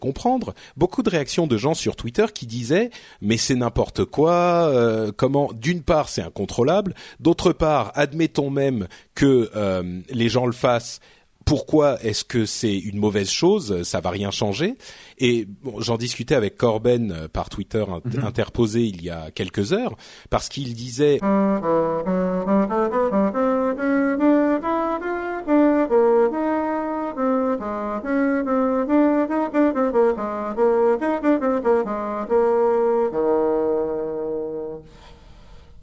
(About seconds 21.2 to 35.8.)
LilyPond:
\new Staff \with { instrumentName = "bassoon" } { \time 4/4 \tempo 4 = 141 g4 e4 fis4 g8 a8 | b8 g8 c'4 cis'4 d'4 | e'4 f'4 d'4 ais4 | dis'2 c'4 gis4 |
cis'4 c'4 d'4 dis'8 d'8 | c'8 ais8 gis4 ais4 dis'8 d'8 | c'8 ais8 gis4 ais2 | dis1 | }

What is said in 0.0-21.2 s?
comprendre, beaucoup de réactions de gens sur Twitter qui disaient mais c'est n'importe quoi, euh, comment D'une part c'est incontrôlable, d'autre part admettons même que euh, les gens le fassent pourquoi est-ce que c'est une mauvaise chose Ça va rien changer. Et bon, j'en discutais avec Corben euh, par Twitter mhm. interposé il y a quelques heures, parce qu'il disait